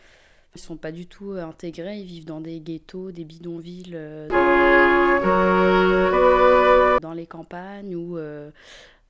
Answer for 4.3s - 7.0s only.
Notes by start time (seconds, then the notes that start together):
4.30 C#3 F4 G#4 C#5
5.20 F#3 F#4 A#4
6.10 B3 B4 D5